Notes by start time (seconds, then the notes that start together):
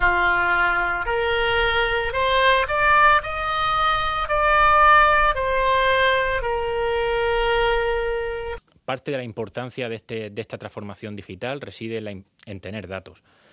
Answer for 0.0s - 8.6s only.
0.00 F4
1.05 A#4
2.12 C5
2.68 D5
3.22 D#5
4.28 D5
5.35 C5
6.42 A#4